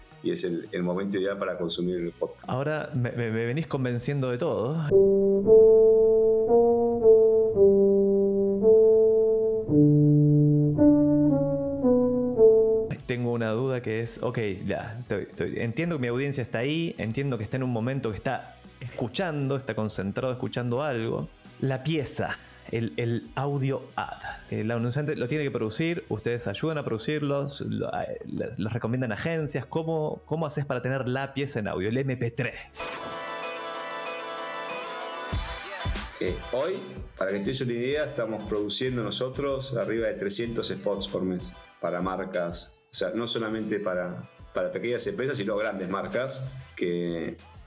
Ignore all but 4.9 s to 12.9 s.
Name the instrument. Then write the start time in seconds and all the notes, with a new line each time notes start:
tuba
4.90 G3
5.45 A3
6.48 A#3
7.00 A3
7.54 G3
8.61 A3
9.68 D3
10.77 D4
11.29 C#4
11.83 B3
12.36 A3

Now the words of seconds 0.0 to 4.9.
y es el, momento ideal para consumir el podcast. Ahora me, venís convenciendo de todo.